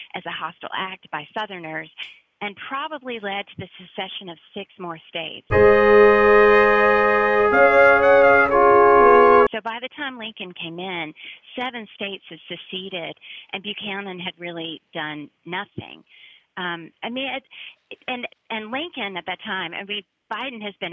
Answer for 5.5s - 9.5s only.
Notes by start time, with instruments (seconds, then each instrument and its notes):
5.50 tuba G#3, trombone G#4, horn C5, trumpet D#5
7.51 tuba C#4, horn C#5, trumpet F5
8.01 trumpet F#5
8.22 trumpet F5
8.49 trombone F4, horn G#4, trumpet C#5
9.00 tuba B3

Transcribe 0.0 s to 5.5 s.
as a hostile act by Southerners and probably led to the secession of six more states.